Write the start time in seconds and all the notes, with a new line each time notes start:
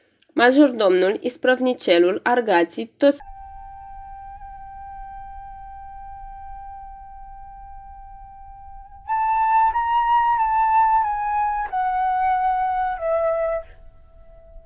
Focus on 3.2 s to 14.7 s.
3.20 G5
9.06 A5
9.73 A#5
10.38 A5
11.03 G#5
11.70 F#5
12.97 E5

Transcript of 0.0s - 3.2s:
Majordomnul, isprăvnicelul, argații, toți